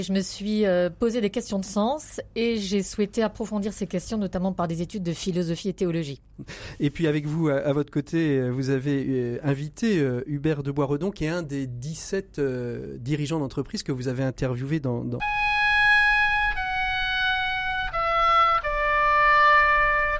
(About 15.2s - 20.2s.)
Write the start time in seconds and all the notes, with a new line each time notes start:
15.20 G#5
16.55 F#5
17.92 E5
18.63 D5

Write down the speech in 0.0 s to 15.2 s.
Je me suis posé des questions de sens et j'ai souhaité approfondir ces questions, notamment par des études de philosophie et théologie. Et puis avec vous, à, votre côté, vous avez invité Hubert de Boisredon, qui est un des 17 euh, dirigeant d'entreprise que vous avez interviewé dans,